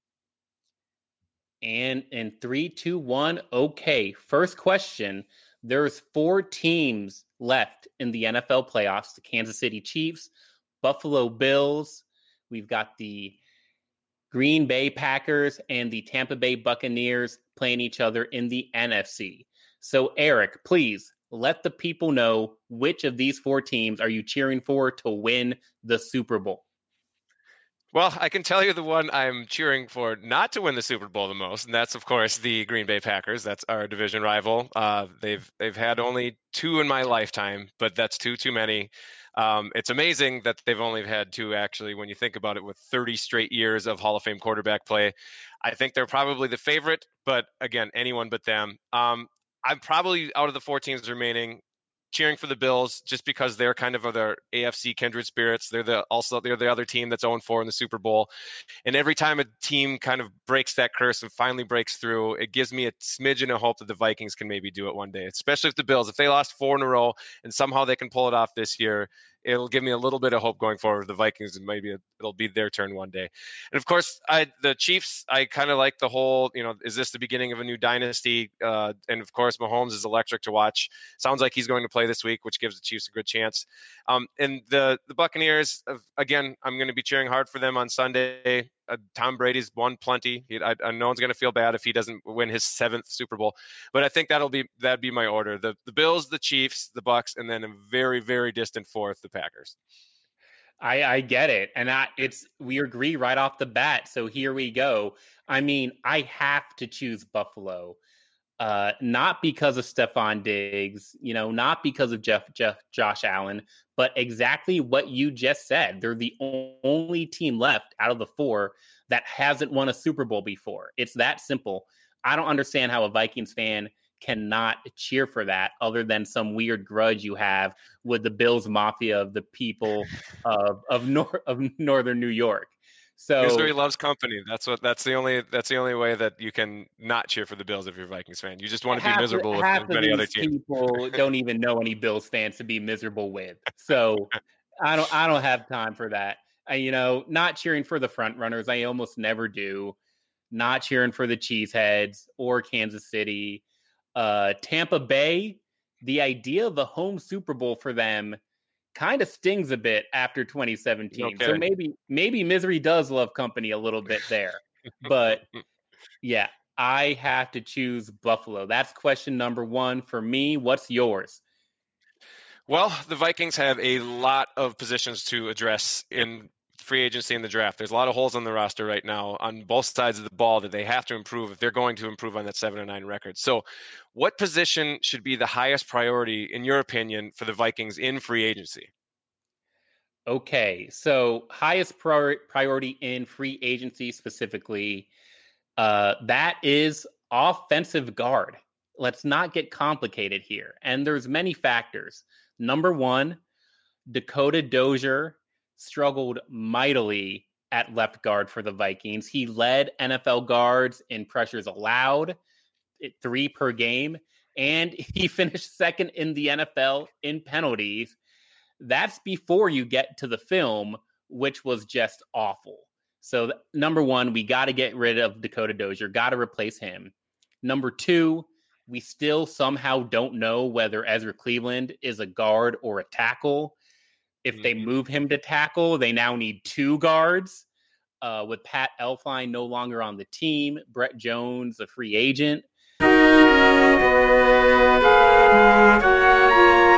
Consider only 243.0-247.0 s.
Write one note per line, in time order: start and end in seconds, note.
243.00 243.49 D#4
243.00 245.01 F#4
243.00 243.99 A#4
243.00 245.01 D#5
243.49 243.99 C#4
244.01 245.01 B3
244.01 246.00 B4
245.01 245.50 A#3
245.01 246.00 G#4
245.01 246.01 F5
245.50 246.00 G#3
246.00 246.97 A#3
246.00 246.50 F#4
246.00 246.97 C#5
246.00 246.49 F#5
246.49 246.97 F4
246.49 246.97 A#5